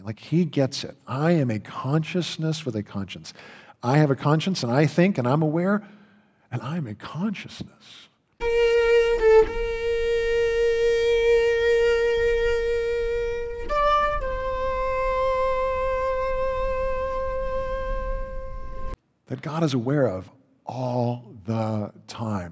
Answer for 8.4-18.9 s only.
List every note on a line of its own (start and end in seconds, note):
8.40 9.19 A#4
9.19 9.45 A4
9.47 13.68 A#4
13.68 14.20 D5
14.20 18.94 C5